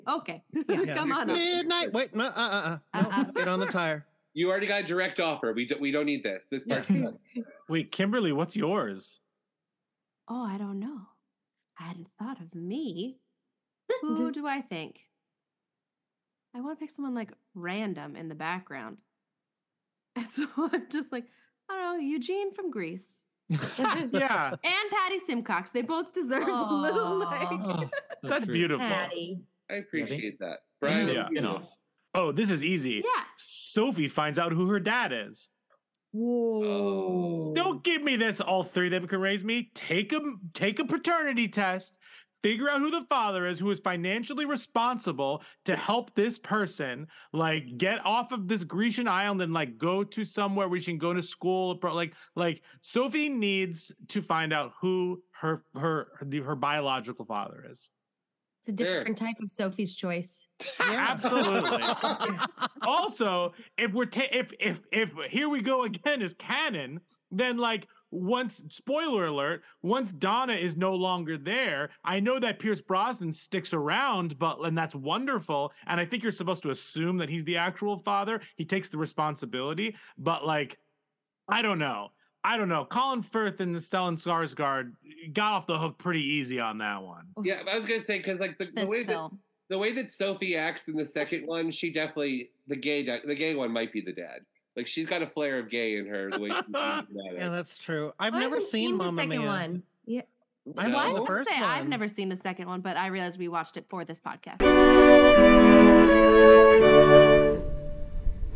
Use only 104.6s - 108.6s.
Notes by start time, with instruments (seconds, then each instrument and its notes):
104.60 cello B3, viola D4, violin F#4 D5
105.35 cello G#3, viola B3, violin E4
106.06 cello A3, viola A3, violin C#5
106.79 cello D3, violin F#4 D5